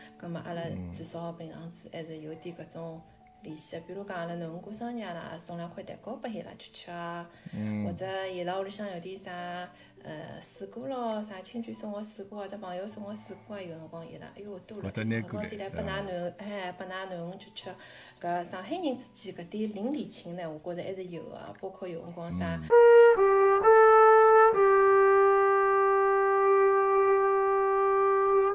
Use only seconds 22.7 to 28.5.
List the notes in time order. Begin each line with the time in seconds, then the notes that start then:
22.70 A#4
23.16 G4
23.63 A4
24.53 G4